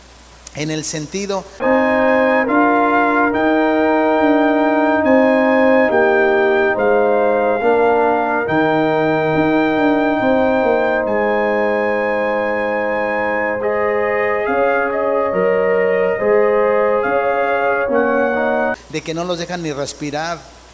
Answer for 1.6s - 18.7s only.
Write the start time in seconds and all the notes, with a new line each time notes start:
1.60 C4 D#4 C5 G#5
2.43 D4 F4 A#4 F5
3.31 D#4 G5
4.19 D4
5.03 C4 C5 G#5
5.89 A#3 G4 G5
6.74 G#3 C5 F5
7.61 A#3 D4 A#4
8.45 D#3 D#4 G5
9.34 D#4
9.77 D4
10.19 C4 C5
10.62 A#3
11.05 G#3 G#5
13.61 G#4 D#5
14.46 C#4 C#5 F5
14.91 D#5
15.32 F#3 A#4
16.18 G#3 G#4 C5
17.02 C#4 C#5 F5
17.88 A#3 C#4 F#5
18.34 D#4